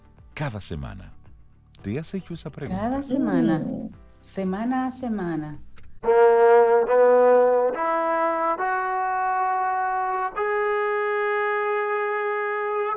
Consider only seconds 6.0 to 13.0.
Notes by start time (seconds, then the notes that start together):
6.03 A#3
6.87 B3
7.74 E4
8.58 F#4
10.36 G#4